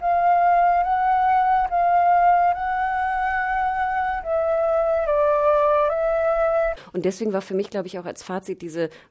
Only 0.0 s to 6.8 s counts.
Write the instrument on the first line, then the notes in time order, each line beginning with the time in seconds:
flute
0.00 F5
0.83 F#5
1.69 F5
2.53 F#5
4.23 E5
5.06 D5
5.89 E5